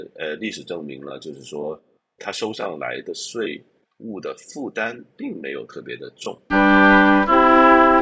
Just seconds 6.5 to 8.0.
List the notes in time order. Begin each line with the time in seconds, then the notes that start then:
6.50 G3 D4 G4 B4
7.26 C4 E4 G4